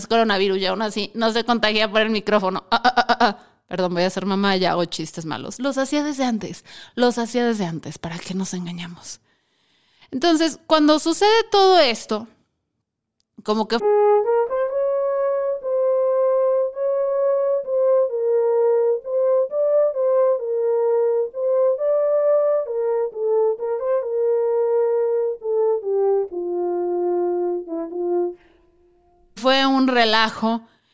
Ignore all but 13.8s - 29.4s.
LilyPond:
\new Staff \with { instrumentName = "horn" } { \time 4/4 \tempo 4 = 132 gis'4 ais'8 c''8 cis''2 | c''2~ c''8 cis''4.~ | cis''8 c''4 ais'2 c''8~ | c''8 d''4 c''4 ais'4.~ |
ais'8 c''4 d''2 ais'8~ | ais'8 a'4 ais'8 c''8 ais'4.~ | ais'4. a'4 g'4 f'8~ | f'2~ f'8 e'8 f'4 | }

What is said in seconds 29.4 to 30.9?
fue un relajo,